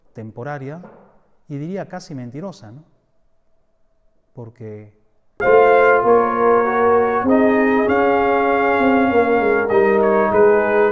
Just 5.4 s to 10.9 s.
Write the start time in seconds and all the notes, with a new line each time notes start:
5.40 A3 F4 C5 F5
6.03 A#3 A#4 C#5
6.65 F#4
7.23 C4 D#4 G#4 D#5
7.85 C#4 F5
8.79 C4
9.10 A#3 A#4
9.39 G#3
9.69 G3 D#4 D#5
10.01 C#5
10.31 G#3 G#4 B4